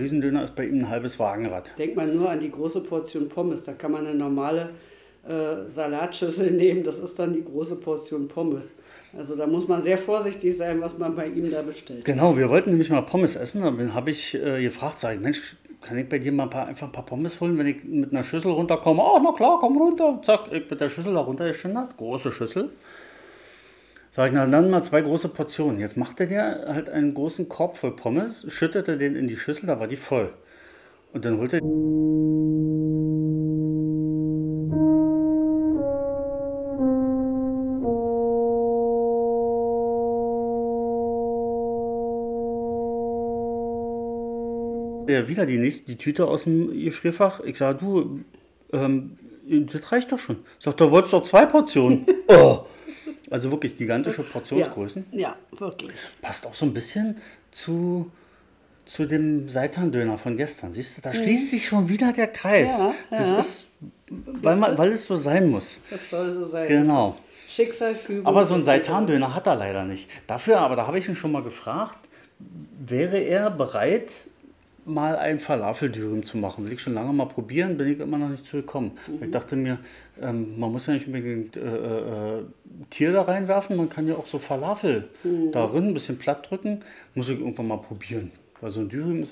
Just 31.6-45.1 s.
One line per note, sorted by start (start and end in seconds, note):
31.60 34.70 D#3
34.71 35.74 D#4
35.75 36.78 C#4
36.78 37.81 C4
37.83 45.07 A#3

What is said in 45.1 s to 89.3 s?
der wieder die nächste die Tüte aus dem Gefrierfach. Ich sage, du, ähm, das reicht doch schon. Sagt er, wolltest doch zwei Portionen. oh. Also wirklich gigantische Portionsgrößen. Ja, ja, wirklich. Passt auch so ein bisschen zu, zu dem Seitan-Döner von gestern. Siehst du, da schließt sich schon wieder der Kreis. Ja, das ja. ist, weil, man, weil es so sein muss. Das soll so sein. Genau. Schicksal, Fügung. Aber so ein. Seitan-Döner hat er leider nicht. Dafür, aber da habe ich ihn schon mal gefragt, wäre er bereit, mal ein Falafeldürüm zu machen? Will ich schon lange mal probieren, bin ich immer noch nicht zugekommen. Mhm. Ich dachte mir, ähm, man muss ja nicht unbedingt äh, äh, Tier da reinwerfen, man kann ja auch so Falafel Mhm. darin ein bisschen platt drücken. Muss ich irgendwann mal probieren. Weil so ein Dürüm ist